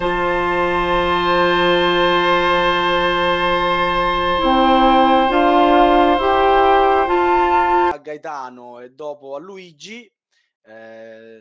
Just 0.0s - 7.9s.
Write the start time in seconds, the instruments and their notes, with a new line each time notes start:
0.00 bassoon F3, clarinet F4, oboe C5, flute A5
4.38 bassoon C4, clarinet E4, flute G5
5.28 bassoon D4, clarinet F4, flute F5
6.17 bassoon E4, clarinet G4, flute G5
7.07 clarinet F4, bassoon F4, flute A5